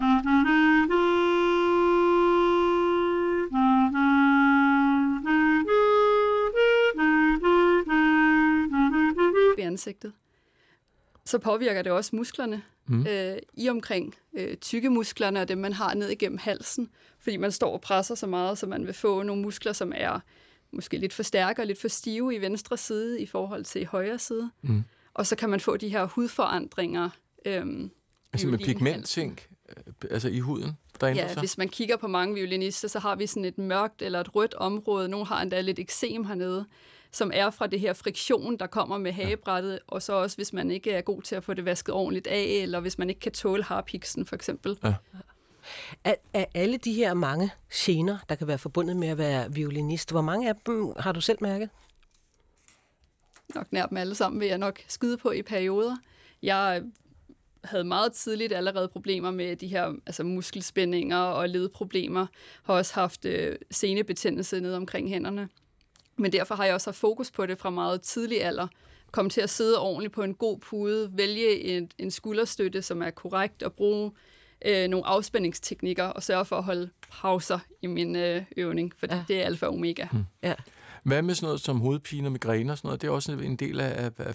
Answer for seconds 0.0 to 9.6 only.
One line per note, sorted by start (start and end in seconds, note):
0.00 0.21 C4
0.23 0.43 C#4
0.43 0.87 D#4
0.87 3.48 F4
3.50 3.90 C4
3.90 5.21 C#4
5.22 5.64 D#4
5.64 6.51 G#4
6.53 6.94 A#4
6.94 7.38 D#4
7.40 7.84 F4
7.86 8.69 D#4
8.69 8.89 C#4
8.89 9.11 D#4
9.15 9.32 F4
9.32 9.54 G4